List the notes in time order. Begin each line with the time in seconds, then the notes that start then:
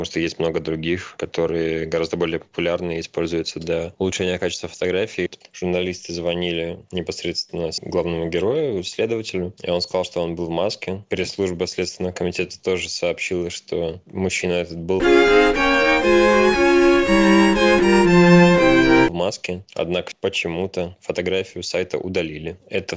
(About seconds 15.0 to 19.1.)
15.00 C#4 F4 G#4 F5
15.28 C4 D#4
15.54 A#3 C#4 C#5 G5
15.81 D#4
15.99 G#3 F4 C5 G#5
16.29 F#4
16.52 C#4 F4 C#5
17.06 G3 E4 A#5
17.53 G#3 F4 C5 G#5
17.81 G3 A#4 A#5
18.04 F3 C5 A5
18.58 C3 E4 G5
18.83 A#4